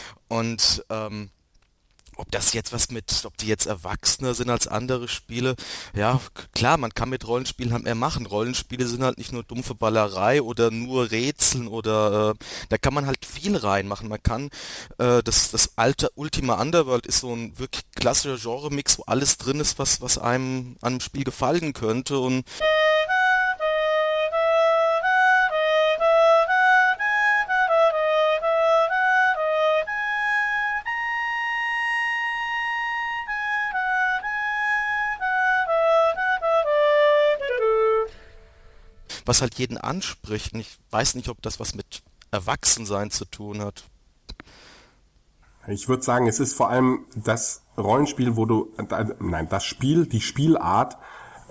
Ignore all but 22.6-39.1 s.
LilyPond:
\new Staff \with { instrumentName = "clarinet" } { \time 4/4 \tempo 4 = 124 dis''4 fis''4 dis''4. e''8~ | e''4 fis''4 dis''4 e''4 | fis''4 gis''4 fis''8 e''8 dis''4 | e''4 fis''4 dis''4 gis''4~ |
gis''4 ais''2.~ | ais''2 gis''4 fis''4 | gis''2 fis''4 e''4 | fis''8 e''8 d''4. cis''16 b'16 a'4 | }